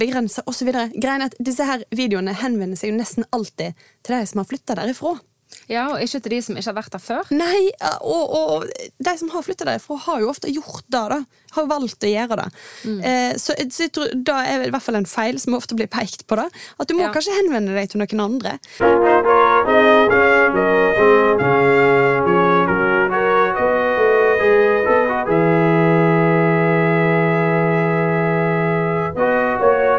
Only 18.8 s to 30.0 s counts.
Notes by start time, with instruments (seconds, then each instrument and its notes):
18.80 tuba A#3, trombone C#4, horn F4, trumpet A#4
19.02 trombone D#4, trumpet C5
19.22 trombone F4, horn A#4, trumpet C#5
19.64 tuba C4, trombone D#4, horn G#4, trumpet D#5
20.09 trombone C#4, tuba C#4, trumpet F5
20.51 tuba F#3, horn A#4, trumpet D#5
20.96 tuba G#3, trombone C4, horn G#4
21.38 tuba C#3, trombone C#4, trumpet F5
22.24 tuba F3, trumpet C#5
22.66 tuba F#3, horn F#4, trumpet A#4
23.09 trombone F#4, horn A#4, trumpet C#5
23.53 tuba B3, horn B4, trumpet D#5
23.96 tuba A3
24.39 tuba G#3, trombone G#4
24.85 tuba B3, trombone A4
25.08 trombone F#4
25.25 tuba E3, trombone G#4, trumpet E5
29.15 tuba B3, trombone F#4, trumpet D#5
29.58 tuba A#3, horn C#5, trumpet C#5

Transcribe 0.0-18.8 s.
begrensa osv. Disse her videoene henvender seg jo nesten alltid til de som har flytta derifra. Ja, og ikke til de som ikke har vært der før. Nei, og, og de som har flytta derfra, har jo ofte gjort det. da Har valgt å gjøre det. Eh, så, så jeg tror Da er det i hvert fall en feil som ofte blir pekt på. da At du må Ja. kanskje henvende deg til noen andre.